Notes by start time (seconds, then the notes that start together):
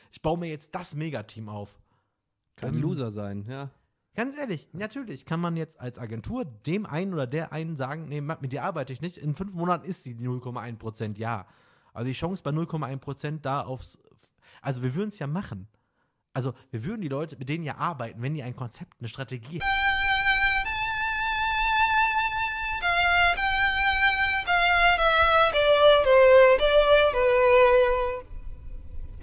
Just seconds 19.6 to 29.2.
19.60 G5
20.64 A5
22.81 F5
23.36 G5
24.46 F5
24.98 E5
25.53 D5
26.04 C5
26.59 D5
27.13 B4